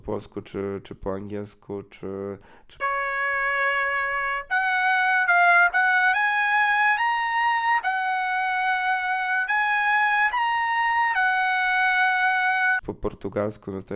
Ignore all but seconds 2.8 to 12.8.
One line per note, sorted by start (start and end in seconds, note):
2.80 4.46 C#5
4.50 5.27 F#5
5.27 5.69 F5
5.72 6.14 F#5
6.14 6.97 G#5
6.97 7.80 A#5
7.83 9.47 F#5
9.47 10.30 G#5
10.32 11.14 A#5
11.14 12.79 F#5